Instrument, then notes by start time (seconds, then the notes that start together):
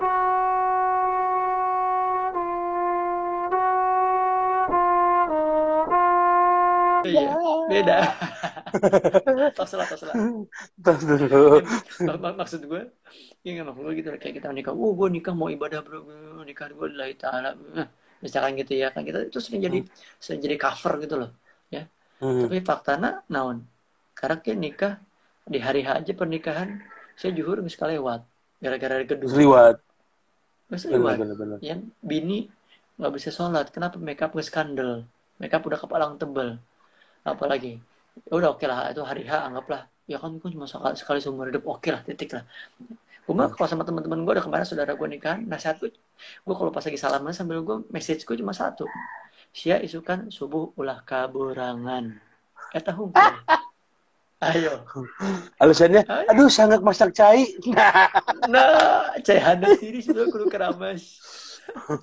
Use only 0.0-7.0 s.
trombone
0.00 F#4
2.33 F4
3.51 F#4
4.70 F4
5.28 D#4
5.90 F4